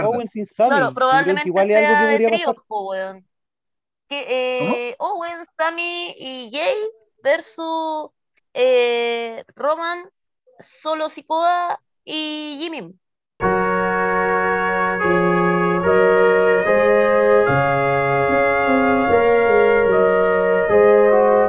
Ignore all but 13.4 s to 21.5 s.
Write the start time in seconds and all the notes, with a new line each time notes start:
13.40 F#3 F#4 A#4 C#5
14.99 F3 G#4 C#5
15.82 F#3 A#4 D#5
16.65 G#3 G#4 C5
17.45 C#3 C#5 F5
18.28 C#4
18.66 C4
19.09 A#3 A#4
19.46 G#3
19.86 F#3 D#5
20.69 G#3 G#4 C5
21.10 F#4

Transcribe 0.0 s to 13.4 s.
Owens sin Sami. Claro, probablemente que igual es algo sea que de po, weón. Que, eh, Owens, Sami y Jay versus eh, Roman, Solo Sikoa y Jimmy.